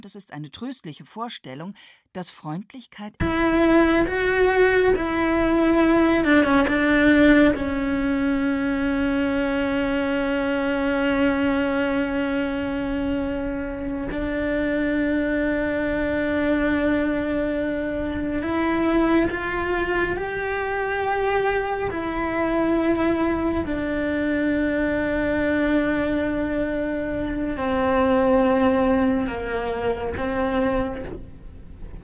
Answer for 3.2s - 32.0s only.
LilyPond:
\new Staff \with { instrumentName = "cello" } { \time 4/4 \tempo 4 = 69 e'4 fis'4 e'4. d'16 cis'16 | d'4 cis'2.~ | cis'1~ | cis'8 d'2.~ d'8~ |
d'4. e'4 f'4 g'8~ | g'4. e'2 d'8~ | d'1 | c'2 ais4 c'4 | }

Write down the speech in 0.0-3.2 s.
es ist eine tröstliche Vorstellung, dass Freundlichkeit